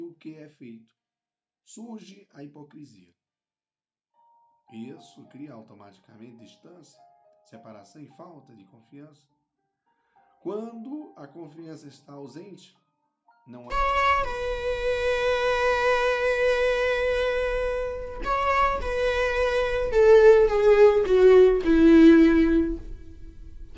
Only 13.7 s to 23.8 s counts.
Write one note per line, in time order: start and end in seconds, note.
13.70 14.24 C#5
14.24 18.20 B4
18.24 18.80 C#5
18.80 19.91 B4
19.91 20.48 A4
20.48 21.04 G#4
21.05 21.62 F#4
21.64 22.77 E4